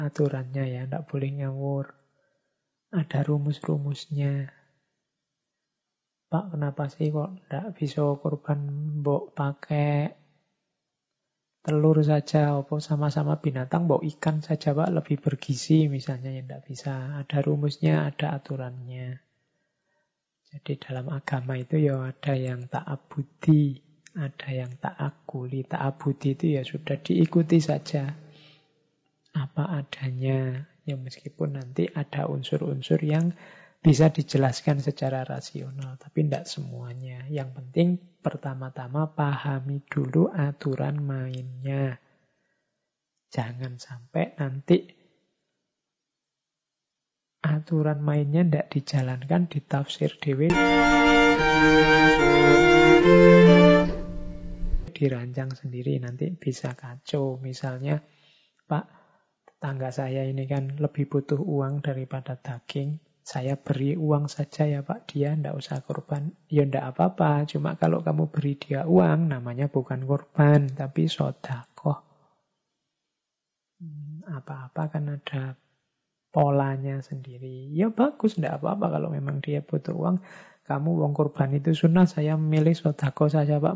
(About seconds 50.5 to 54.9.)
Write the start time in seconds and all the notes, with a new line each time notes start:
50.50 A#3 D4 A#4 F5
51.38 D#3 D#4 G5
52.18 D3 F4 F5
52.59 D#3
53.02 F3 A4 C5
53.46 D4 D5